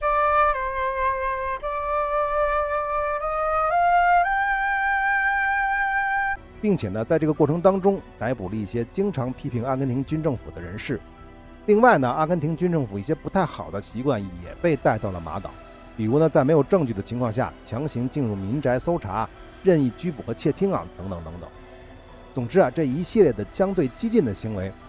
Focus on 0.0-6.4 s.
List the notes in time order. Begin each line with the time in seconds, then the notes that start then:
0.01 D5
0.53 C5
1.62 D5
3.20 D#5
3.70 F5
4.23 G5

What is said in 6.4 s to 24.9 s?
并且呢，在这个过程当中逮捕了一些经常批评阿根廷军政府的人士。另外呢，阿根廷军政府一些不太好的习惯也被带到了马岛，比如呢，在没有证据的情况下强行进入民宅搜查。任意拘捕和窃听啊，等等等等。总之啊，这一系列的相对激进的行为，